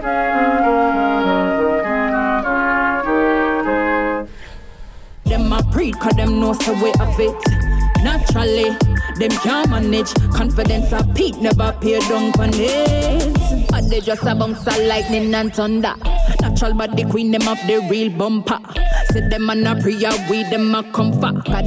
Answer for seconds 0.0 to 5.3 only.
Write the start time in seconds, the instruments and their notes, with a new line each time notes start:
0.00 clarinet C#4, bassoon C#4, oboe G#4, flute F5
0.32 bassoon C4
0.62 bassoon A#3, oboe A#4
0.93 bassoon G#3
1.23 bassoon F#3, flute D#5
1.56 bassoon D#3
1.83 bassoon G#3, clarinet C4, oboe G#4
2.11 oboe F#4
2.43 bassoon C#3, clarinet C#4, oboe F4, flute C#5
3.02 bassoon D#3, clarinet D#4, oboe G4
3.63 bassoon G#3, oboe G#4, flute C5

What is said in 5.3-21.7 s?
them a pre, cause them know the way of it. Naturally, them can't manage. Confidence a peak, never pay down on it. But they just a bounce a lightning and thunder. Natural body queen, them up the real bumper. Say them a a prayer, we them a comfort. Cause